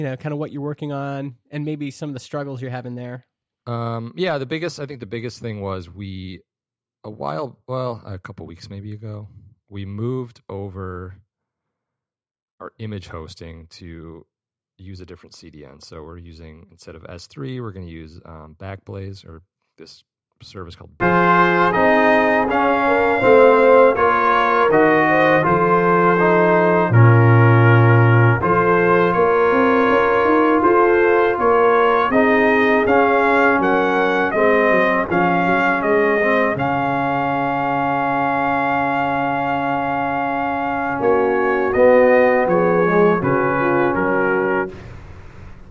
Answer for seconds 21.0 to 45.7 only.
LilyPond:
<<
  \new Staff \with { instrumentName = "trumpet" } { \time 4/4 \tempo 4 = 81 c''4 dis''4 f''2 | cis''4 dis''4 c''2 | ais'2 c''4 cis''4~ | cis''4 c''4 cis''4 dis''4 |
f''4 fis''4 dis''4 f''4 | dis''4 f''2.~ | f''2. cis''4 | dis''4 cis''4 b'4 ais'4 | }
  \new Staff \with { instrumentName = "horn" } { \time 4/4 gis'2~ gis'8 ais'8 c''4 | ais'4. c''8 a'2 | f'2 a'4 ais'4~ | ais'4 a'4 ais'4 gis'4~ |
gis'4 ais'4 gis'2~ | gis'1~ | gis'2. fis'4~ | fis'4 gis'4 fis'8 f'8 fis'4 | }
  \new Staff \with { instrumentName = "trombone" } { \time 4/4 f'4 dis'4 cis'4 c'4 | f'4 fis'4 f'4 dis'4 | cis'2 f'2~ | f'2. dis'4 |
cis'2 c'4 cis'4~ | cis'8 c'8 cis'2.~ | cis'1 | b4. gis8 cis'2 | }
  \new Staff \with { instrumentName = "tuba" } { \time 4/4 f4 c'4 cis'4 a4 | ais4 dis4 f2 | ais,2 f4 ais8 c'8 | cis'8 dis'8 f'4 ais4 c'4 |
cis'4 fis4 gis8 fis8 f8 fis8 | gis4 cis2.~ | cis2. ais4 | b4 f4 cis4 fis4 | }
>>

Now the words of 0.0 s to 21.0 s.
know kind of what you're working on and maybe some of the struggles you're having there. Um, yeah, the biggest, I think the biggest thing was we, a while, well, a couple weeks maybe ago, we moved over our image hosting to use a different CDN. So we're using, instead of S3, we're going to use um, Backblaze or this service called